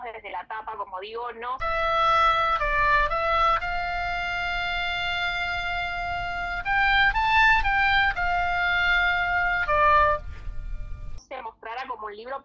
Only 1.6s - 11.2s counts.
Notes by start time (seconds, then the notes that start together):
1.60 E5
2.59 D5
3.09 E5
3.60 F5
6.64 G5
7.14 A5
7.63 G5
8.15 F5
9.67 D5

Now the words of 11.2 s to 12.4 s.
se mostrara como un libro